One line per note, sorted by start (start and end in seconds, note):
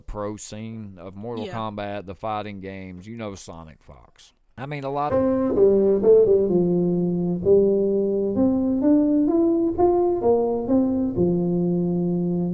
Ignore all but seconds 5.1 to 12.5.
5.10 5.54 C4
5.55 6.01 G3
6.02 6.25 A3
6.25 6.48 G3
6.48 7.41 F3
7.44 8.35 G3
8.35 8.81 C4
8.81 9.27 D4
9.27 9.73 E4
9.78 10.21 F4
10.21 10.67 A#3
10.67 11.14 C4
11.16 12.53 F3